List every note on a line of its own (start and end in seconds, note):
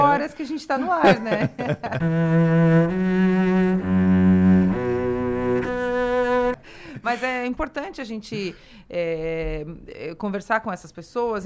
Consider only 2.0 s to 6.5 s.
2.00 2.89 E3
2.89 3.80 F#3
3.81 4.71 F#2
4.71 5.62 B2
5.64 6.54 B3